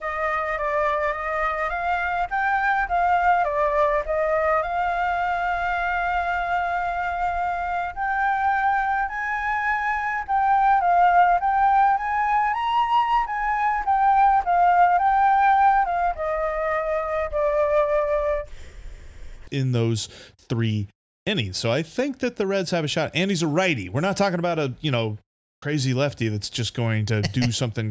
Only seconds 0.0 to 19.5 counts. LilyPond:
\new Staff \with { instrumentName = "flute" } { \time 4/4 \tempo 4 = 104 dis''4 d''4 dis''4 f''4 | g''4 f''4 d''4 dis''4 | f''1~ | f''4.~ f''16 g''2 gis''16~ |
gis''4.~ gis''16 g''4 f''4 g''16~ | g''8. gis''4 ais''4~ ais''16 gis''4 | g''4 f''4 g''4. f''8 | dis''2 d''2 | }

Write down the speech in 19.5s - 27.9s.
in those 3 innings. So I think that the Reds have a shot. And he's a righty. We're not talking about a, you know, crazy lefty that's just going to do something